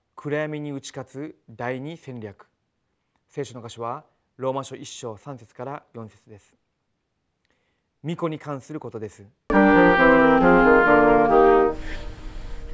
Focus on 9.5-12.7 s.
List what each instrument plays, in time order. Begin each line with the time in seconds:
9.50 bassoon G3, clarinet D4, oboe G4, flute A#4
9.74 bassoon F3
9.96 bassoon E3, clarinet C4, flute C5
10.20 flute A#4
10.39 bassoon F3, oboe F4, flute G#4
10.64 bassoon D#3
10.83 bassoon D3, clarinet A#3, flute A#4
11.28 bassoon D#3, oboe D#4, flute G4